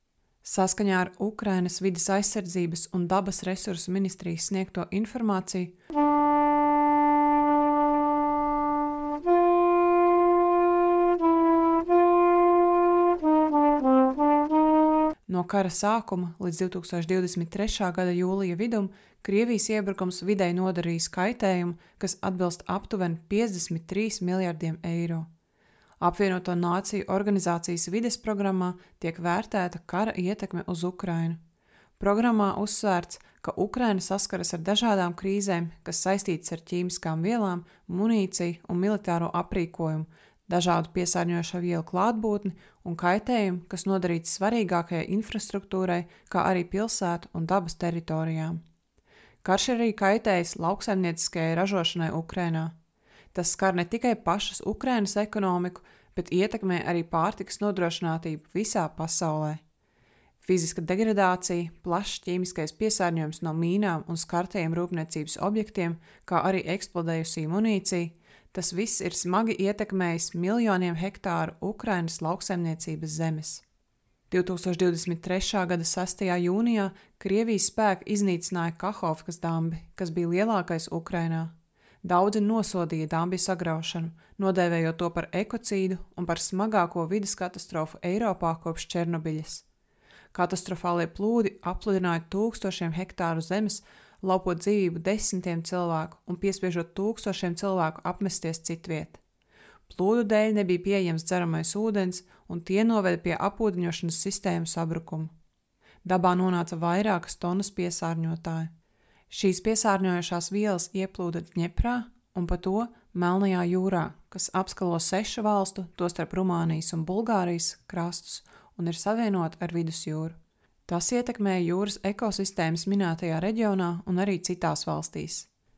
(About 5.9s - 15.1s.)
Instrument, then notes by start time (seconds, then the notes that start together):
saxophone
5.90 D4
9.20 F4
11.16 E4
11.84 F4
13.19 D#4
13.49 D4
13.80 C4
14.14 D4
14.47 D#4